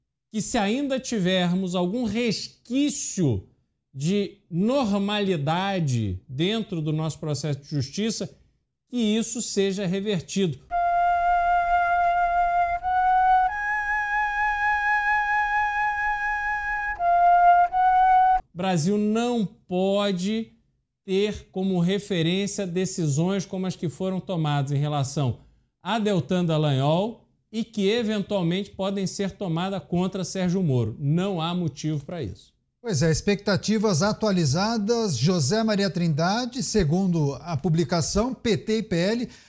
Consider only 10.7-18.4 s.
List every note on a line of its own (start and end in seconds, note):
10.70 12.79 F5
12.81 13.47 F#5
13.47 16.96 G#5
16.97 17.67 F5
17.69 18.39 F#5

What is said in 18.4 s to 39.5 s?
O Brasil não pode ter como referência decisões como as que foram tomadas em relação a Deltan Dallagnol e que eventualmente podem ser tomadas contra Sérgio Moro. Não há motivo para isso. Pois é, expectativas atualizadas. José Maria Trindade, segundo a publicação, PT e PL